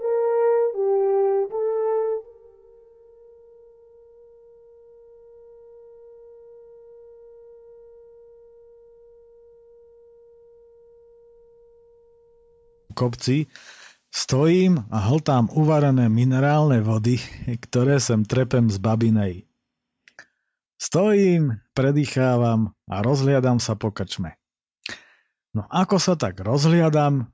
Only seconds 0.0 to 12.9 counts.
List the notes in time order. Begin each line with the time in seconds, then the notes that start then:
0.00 A#4
0.74 G4
1.50 A4
2.24 A#4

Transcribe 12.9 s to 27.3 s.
kopci stojím a hltám uvarené minerálne vody, ktoré sem trepem z babinej. Stojím, predýchávam a rozhliadam sa po krčme. No ako sa tak rozhliadam,